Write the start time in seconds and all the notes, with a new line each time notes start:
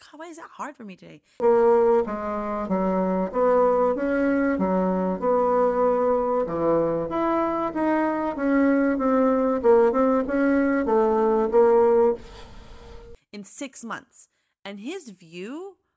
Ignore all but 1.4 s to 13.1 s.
1.40 A#3
2.05 G#3
2.68 F#3
3.32 B3
3.95 C#4
4.58 F#3
5.19 B3
6.46 E3
7.09 E4
7.74 D#4
8.36 C#4
8.98 C4
9.62 A#3
9.92 C4
10.27 C#4
10.85 A3
11.51 A#3